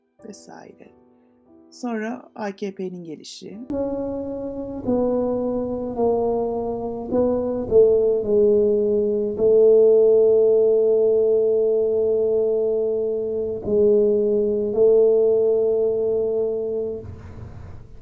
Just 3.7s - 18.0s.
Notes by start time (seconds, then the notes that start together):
3.70 C#4
4.85 B3
5.95 A#3
7.11 B3
7.69 A3
8.23 G#3
9.37 A3
13.65 G#3
14.73 A3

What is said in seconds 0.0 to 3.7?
vesaire. Sonra AKP'nin gelişi.